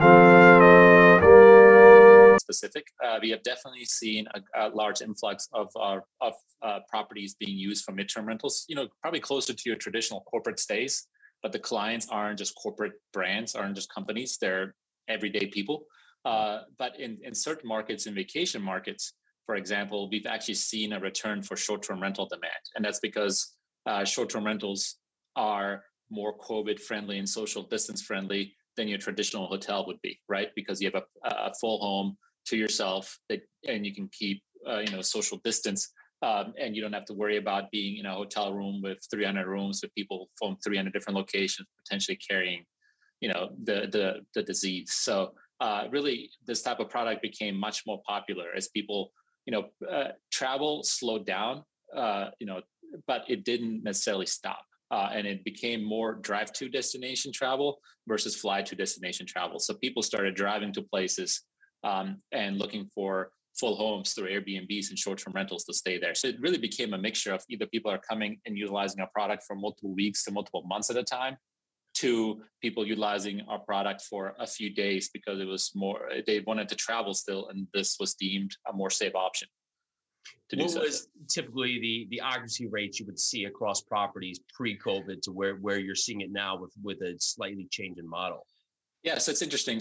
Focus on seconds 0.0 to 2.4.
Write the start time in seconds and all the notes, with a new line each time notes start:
0.00 F3 C4 A4 F5
0.60 D#5
1.20 G3 A#3 A#4 D5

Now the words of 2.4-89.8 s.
specific. Uh, we have definitely seen a, a large influx of our of uh, properties being used for midterm rentals. You know, probably closer to your traditional corporate stays, but the clients aren't just corporate brands, aren't just companies. They're everyday people. Uh, but in in certain markets, in vacation markets, for example, we've actually seen a return for short term rental demand, and that's because uh, short term rentals are more COVID friendly and social distance friendly than your traditional hotel would be, right? Because you have a, a full home to yourself that, and you can keep, uh, you know, social distance. Um, and you don't have to worry about being in a hotel room with 300 rooms with people from 300 different locations potentially carrying, you know, the the, the disease. So uh, really, this type of product became much more popular as people, you know, uh, travel slowed down, uh, you know, but it didn't necessarily stop uh, and it became more drive to destination travel versus fly to destination travel. So people started driving to places um, and looking for full homes through Airbnbs and short term rentals to stay there. So it really became a mixture of either people are coming and utilizing our product for multiple weeks to multiple months at a time. To people utilizing our product for a few days because it was more, they wanted to travel still, and this was deemed a more safe option to do what so. was typically the the occupancy rates you would see across properties pre-COVID to where where you're seeing it now with with a slightly changing model? Yeah, so it's interesting.